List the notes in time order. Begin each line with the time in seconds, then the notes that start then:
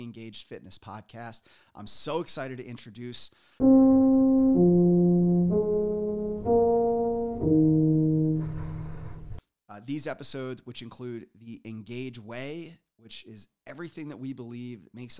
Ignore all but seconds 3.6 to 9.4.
3.60 C4
4.54 F3
5.49 G#3
6.45 A#3
7.42 D#3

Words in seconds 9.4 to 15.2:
uh, these episodes, which include the Engage Way, which is everything that we believe makes